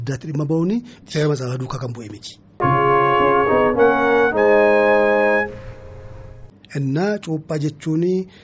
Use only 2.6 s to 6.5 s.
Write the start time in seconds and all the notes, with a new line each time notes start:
2.60 C#3 F4 G#4 C#5
3.19 C#4
3.47 B3 D#4
3.73 A#3 C#4 A#4 F#5
4.30 G#3 D#4 C5 G#5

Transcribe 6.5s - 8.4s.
Innaa cuuphaa jechuun